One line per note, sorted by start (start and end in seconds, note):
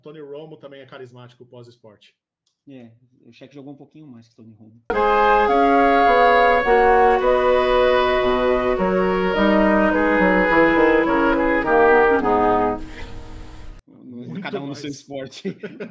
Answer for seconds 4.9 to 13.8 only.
4.90 5.48 G#3
4.90 6.61 G#4
4.90 5.48 C5
4.90 5.47 G#5
5.47 6.05 C#4
5.47 7.19 C#5
5.47 6.62 F5
6.06 6.63 B3
6.62 7.19 A#3
6.62 9.34 F#4
6.62 7.20 F#5
7.19 8.19 B3
7.19 8.76 B4
7.19 8.77 D#5
8.21 8.78 B2
8.77 9.35 F#3
8.77 9.91 A#4
8.77 9.34 C#5
9.34 9.92 G3
9.34 10.48 D#4
9.34 9.90 D#5
9.90 10.19 G#3
9.90 11.07 G#4
9.90 11.04 B4
10.19 10.47 F#3
10.50 10.75 E3
10.50 11.64 E4
10.75 11.03 D#3
11.04 11.62 C#3
11.04 11.36 A#4
11.04 11.33 C#5
11.33 11.65 G#4
11.33 11.61 B4
11.62 12.20 D#3
11.62 11.89 A#3
11.62 12.22 G4
11.62 12.19 A#4
11.89 12.03 B3
12.09 12.20 C#4
12.20 12.79 G#2
12.20 12.77 B3
12.20 12.79 D#4
12.20 12.77 G#4